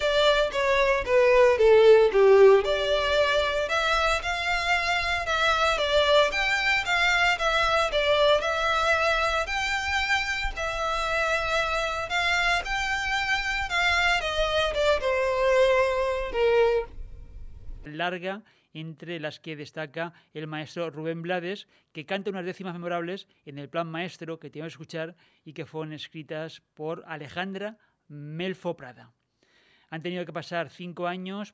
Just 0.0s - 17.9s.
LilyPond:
\new Staff \with { instrumentName = "violin" } { \time 4/4 \tempo 4 = 114 d''4 cis''4 b'4 a'4 | g'4 d''2 e''4 | f''2 e''4 d''4 | g''4 f''4 e''4 d''4 |
e''2 g''2 | e''2. f''4 | g''2 f''4 dis''4 | d''8 c''2~ c''8 ais'4 | }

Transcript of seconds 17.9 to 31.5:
larga entre las que destaca el maestro Rubén Blades, que canta unas décimas memorables en el Plan Maestro que tenemos que escuchar y que fueron escritas por Alejandra Melfo Prada. Han tenido que pasar cinco años